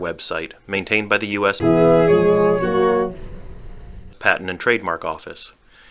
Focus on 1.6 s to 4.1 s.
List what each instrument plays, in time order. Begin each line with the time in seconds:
1.60 tuba E3, horn B3, violin G#4, flute E5
2.07 tuba F3, horn G#3, flute C#5
2.60 tuba F#3, horn A#3, violin F#4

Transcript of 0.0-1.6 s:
website maintained by the U.S.